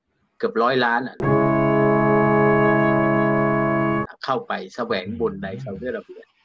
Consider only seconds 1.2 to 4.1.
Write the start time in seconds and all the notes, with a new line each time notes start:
1.20 C#3 G#3 E4 C#5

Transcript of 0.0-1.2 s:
เกือบร้อยล้าน